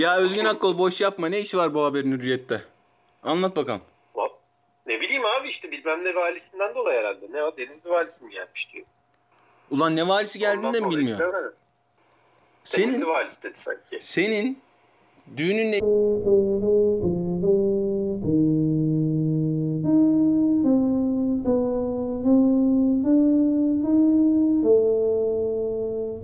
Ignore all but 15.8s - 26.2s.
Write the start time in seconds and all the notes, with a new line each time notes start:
15.80 G#3
16.25 G3
16.60 G#3
17.02 F3
17.41 G3
18.23 D#3
19.84 D#4
20.64 C4
21.45 B3
22.23 C4
23.03 D4
23.83 D#4
24.63 A3